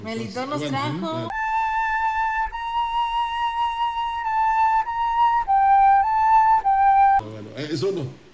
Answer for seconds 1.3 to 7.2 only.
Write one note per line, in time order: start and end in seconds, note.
1.30 2.48 A5
2.51 4.24 A#5
4.24 4.82 A5
4.85 5.44 A#5
5.46 6.02 G5
6.02 6.61 A5
6.63 7.19 G5